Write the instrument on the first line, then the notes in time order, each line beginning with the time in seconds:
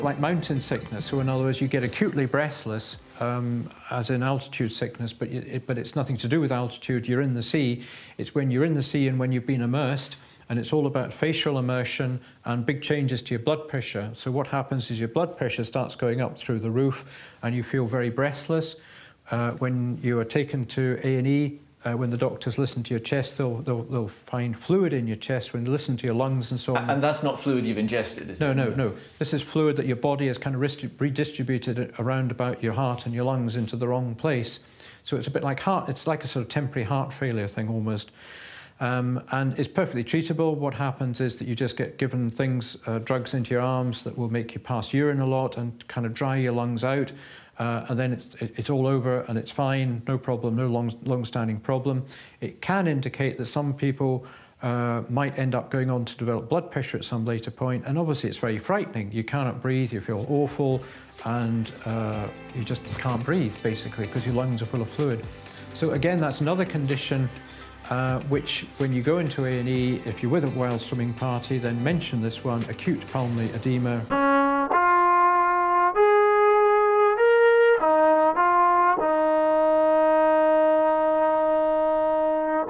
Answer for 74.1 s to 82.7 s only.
trombone
74.10 C#4
74.72 F4
75.94 G#4
77.17 A#4
77.80 D#4
78.36 F4
79.00 D#4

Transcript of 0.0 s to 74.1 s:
like mountain sickness. So, in other words, you get acutely breathless, um, as in altitude sickness, but, it, but it's nothing to do with altitude. You're in the sea. It's when you're in the sea and when you've been immersed, and it's all about facial immersion and big changes to your blood pressure. So, what happens is your blood pressure starts going up through the roof, and you feel very breathless. Uh, when you are taken to A&E, uh, when the doctors listen to your chest, they'll, they'll, they'll find fluid in your chest. When they listen to your lungs and so on. And that's not fluid you've ingested, is no, it? No, no, no. This is fluid that your body has kind of redistributed around about your heart and your lungs into the wrong place. So it's a bit like heart, it's like a sort of temporary heart failure thing almost. Um, and it's perfectly treatable. What happens is that you just get given things, uh, drugs into your arms that will make you pass urine a lot and kind of dry your lungs out uh, and then it's, it's, all over and it's fine, no problem, no long, long-standing problem. It can indicate that some people uh, might end up going on to develop blood pressure at some later point, and obviously it's very frightening. You cannot breathe, you feel awful, and uh, you just can't breathe basically because your lungs are full of fluid. So again, that's another condition uh, which, when you go into A&E, if you're with a wild swimming party, then mention this one: acute pulmonary edema